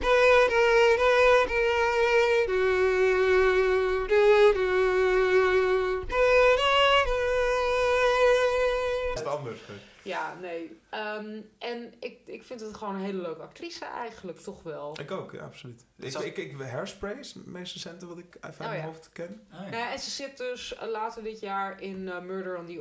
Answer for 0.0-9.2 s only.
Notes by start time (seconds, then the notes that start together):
0.02 B4
0.48 A#4
0.97 B4
1.48 A#4
2.47 F#4
4.08 G#4
4.55 F#4
6.10 B4
6.57 C#5
7.05 B4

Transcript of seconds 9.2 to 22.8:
het anders. Ja, nee. Ehm, en ik, ik vind het gewoon een hele leuke actrice eigenlijk, toch wel. Ik ook, ja, absoluut. Ik, ik, ik, Hairspray is het meest recente wat ik uit Oh, mijn ja. hoofd ken. Oh, ja. Nou ja, en ze zit dus eh, later dit jaar in eh, Murder on the